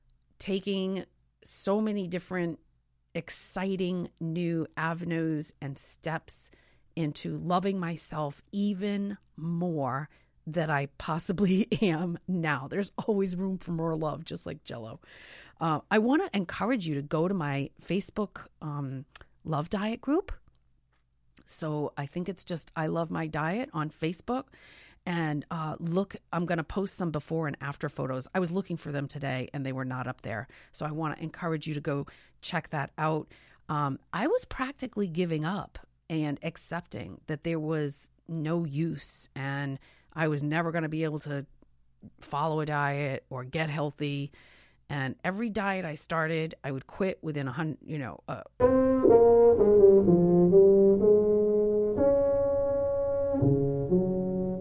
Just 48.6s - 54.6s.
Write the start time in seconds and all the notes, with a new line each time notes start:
48.60 C4
49.09 A#3
49.58 G#3
49.78 G3
50.06 F3
50.50 G3
51.00 G#3
51.96 C#4
53.41 C#3
53.89 F#3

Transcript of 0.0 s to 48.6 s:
taking so many different exciting new avenues and steps into loving myself even more that I possibly am now. There's always room for more love, just like Jello. Uh, I want to encourage you to go to my Facebook um, Love Diet group. So I think it's just I Love My Diet on Facebook. And uh, look, I'm going to post some before and after photos. I was looking for them today and they were not up there. So I want to encourage you to go check that out. Um, I was practically giving up and accepting that there was no use and I was never going to be able to follow a diet or get healthy. And every diet I started, I would quit within a hundred, you know, uh,